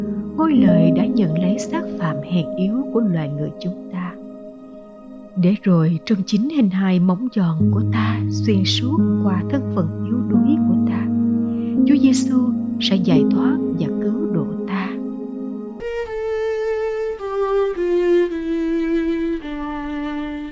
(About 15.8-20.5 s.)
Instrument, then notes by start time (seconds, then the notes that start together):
viola
15.80 A#4
16.07 A4
17.18 G4
17.75 F4
18.29 E4
19.41 D4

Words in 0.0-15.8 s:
Ngôi lời đã nhận lấy xác phạm hèn yếu của loài người chúng ta. Để rồi trong chính hình hài móng giòn của ta xuyên suốt qua thân phận yếu đuối của ta, Chúa Giêsu sẽ giải thoát và cứu độ ta.